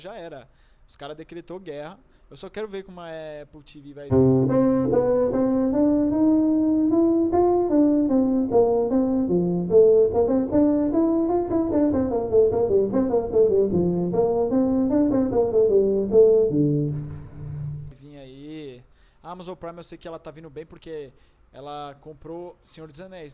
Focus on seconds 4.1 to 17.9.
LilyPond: \new Staff \with { instrumentName = "tuba" } { \time 4/4 \tempo 4 = 150 c4 c'4 b4 c'4 | d'4 dis'2 e'4 | f'4 d'4 c'4 ais4 | c'4 f4 a4 ais8 c'8 |
d'4 e'4 f'8 e'8 d'8 c'8 | ais8 a8 ais8 g8 c'8 ais8 a8 g8 | f4 ais4 c'4 d'8 c'8 | ais8 a8 g4 a4 d4 | }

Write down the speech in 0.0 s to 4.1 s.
já era. Os caras decretou guerra. Eu só quero ver como a Apple TV vai